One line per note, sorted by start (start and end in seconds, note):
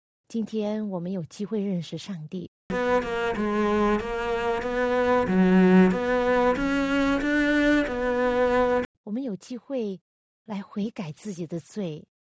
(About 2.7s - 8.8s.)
2.70 3.02 B3
3.02 3.35 A#3
3.36 3.99 G#3
3.99 4.62 A#3
4.62 5.26 B3
5.27 5.91 F#3
5.91 6.55 B3
6.56 7.20 C#4
7.21 7.86 D4
7.86 8.83 B3